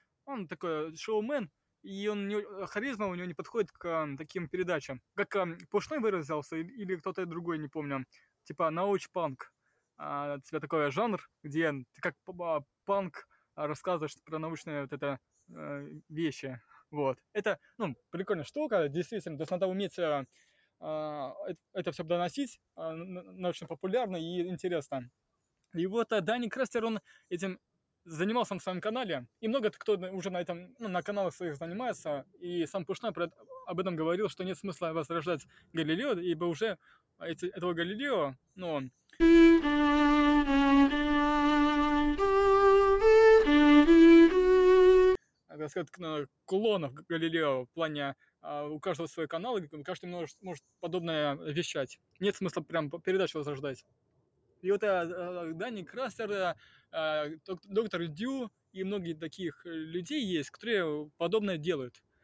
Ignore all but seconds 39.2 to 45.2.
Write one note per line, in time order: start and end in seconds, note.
39.20 39.61 E4
39.62 40.45 D4
40.45 40.88 C#4
40.90 42.17 D4
42.17 43.00 G4
43.00 43.43 A4
43.45 43.86 D4
43.86 44.29 E4
44.31 45.15 F#4